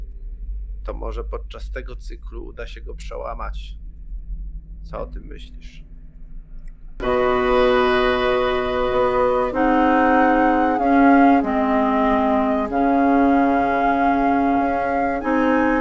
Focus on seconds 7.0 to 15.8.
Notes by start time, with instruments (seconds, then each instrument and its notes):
7.00 bassoon B2, clarinet F#4, oboe B4, flute D#5
8.91 bassoon B3
9.51 bassoon C4, clarinet D#4, oboe G#4, flute F#5
10.78 bassoon C#4, clarinet C#4, flute F5
11.41 bassoon G#3, clarinet C4, flute D#5
12.69 bassoon C#3, clarinet C#4, flute F5
14.59 bassoon C#4
15.20 bassoon C4, clarinet D#4, flute G#5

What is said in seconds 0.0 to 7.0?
to może podczas tego cyklu uda się go przełamać. Co o tym myślisz?